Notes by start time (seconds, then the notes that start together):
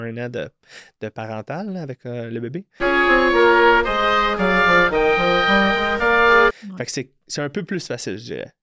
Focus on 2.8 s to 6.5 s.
2.80 C#4 F4 G#4 C#5
3.08 C4
3.32 A#3 A#4
3.83 G#3 G#4 C5 D#5
4.37 F#3 D5 F5
4.66 F3
4.90 D#3 A#4 D#5 G5
5.17 F3
5.47 G3
5.74 G#3
5.99 A#3 D5 F5
6.27 G#4